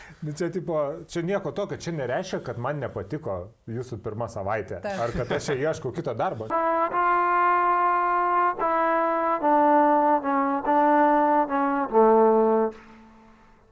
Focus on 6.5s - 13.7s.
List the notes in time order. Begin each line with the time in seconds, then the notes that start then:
6.50 E4
6.91 F4
8.60 E4
9.41 D4
10.22 C#4
10.65 D4
11.47 C#4
11.89 A3